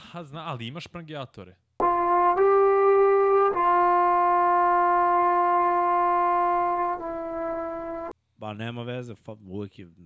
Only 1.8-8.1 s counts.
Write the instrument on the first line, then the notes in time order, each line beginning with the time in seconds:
trombone
1.80 F4
2.36 G4
3.53 F4
6.99 E4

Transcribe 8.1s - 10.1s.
Ba, nema veze, fa, uvijek je